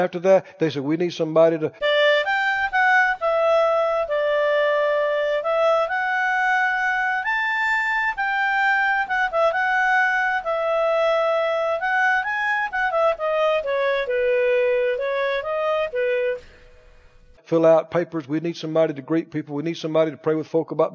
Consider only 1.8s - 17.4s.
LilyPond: \new Staff \with { instrumentName = "clarinet" } { \time 4/4 \tempo 4 = 132 d''4 g''4 fis''4 e''4~ | e''4 d''2. | e''4 fis''2. | a''2 g''2 |
fis''8 e''8 fis''2 e''4~ | e''2 fis''4 gis''4 | fis''8 e''8 dis''4 cis''4 b'4~ | b'4 cis''4 dis''4 b'4 | }